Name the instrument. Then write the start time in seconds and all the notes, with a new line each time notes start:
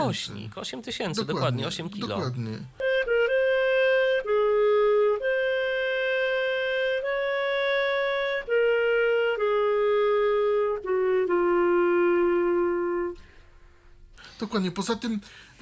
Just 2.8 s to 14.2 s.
clarinet
2.80 C5
3.06 A#4
3.27 C5
4.24 G#4
5.19 C5
7.02 C#5
8.47 A#4
9.37 G#4
10.83 F#4
11.27 F4